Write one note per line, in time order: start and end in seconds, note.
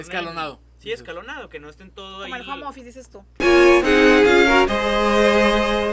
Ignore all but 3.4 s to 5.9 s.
3.40 3.81 A#3
3.40 3.82 F4
3.40 3.83 C#5
3.40 3.82 G#5
3.81 4.23 C4
3.81 4.25 D#4
3.81 4.46 G#4
3.81 4.24 F#5
4.24 4.67 C#4
4.24 4.47 F4
4.24 4.66 F5
4.46 4.67 F#4
4.46 4.67 A#4
4.67 5.92 G#3
4.67 5.92 G#4
4.67 5.92 C5
4.67 5.92 D#5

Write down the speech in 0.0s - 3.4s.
Escalonado, Sí, escalonado, que no estén todo ahí. Como el home office, dices tú.